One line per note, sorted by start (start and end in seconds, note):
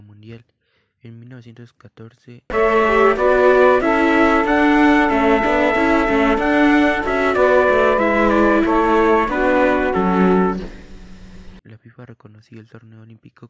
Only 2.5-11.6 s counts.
2.50 3.16 A3
2.50 2.84 A4
2.50 3.15 C#5
2.50 3.17 E5
2.87 3.17 G4
3.16 3.80 B3
3.16 3.81 F#4
3.16 3.82 B4
3.16 3.81 D5
3.80 4.44 C#4
3.80 4.46 E4
3.80 7.35 A4
3.80 4.45 E5
4.44 5.08 D4
4.44 5.10 F#5
5.08 5.43 A3
5.08 5.40 C#4
5.08 6.39 E5
5.42 5.75 B3
5.42 5.74 D4
5.75 6.07 C#4
5.75 6.08 E4
6.08 6.37 A3
6.08 6.36 C#4
6.36 7.01 D4
6.36 7.02 D4
6.36 7.04 F#5
7.03 7.35 C#4
7.03 7.99 F#4
7.03 7.34 E5
7.34 7.68 B3
7.34 8.63 B4
7.34 7.99 D5
7.69 7.97 A3
7.97 8.62 G#3
7.97 9.28 E4
7.97 8.29 E5
8.29 8.62 D5
8.63 9.28 A3
8.63 9.27 A4
8.63 9.30 C#5
9.28 9.92 B3
9.28 9.92 D4
9.28 10.59 F#4
9.28 9.93 B4
9.92 10.59 F#3
9.92 10.57 C#4
9.92 10.58 A4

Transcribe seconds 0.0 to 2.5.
Mundial. En 1914,